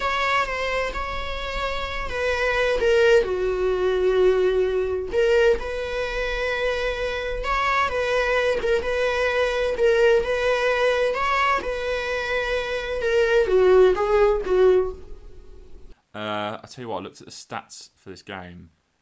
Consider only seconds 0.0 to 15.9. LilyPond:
\new Staff \with { instrumentName = "viola" } { \time 4/4 \tempo 4 = 129 cis''4 c''4 cis''2~ | cis''8 b'4. ais'4 fis'4~ | fis'2. ais'4 | b'1 |
cis''4 b'4. ais'8 b'4~ | b'4 ais'4 b'2 | cis''4 b'2. | ais'4 fis'4 gis'4 fis'4 | }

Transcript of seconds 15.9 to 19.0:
Uh, I tell you what, I looked at the stats for this game,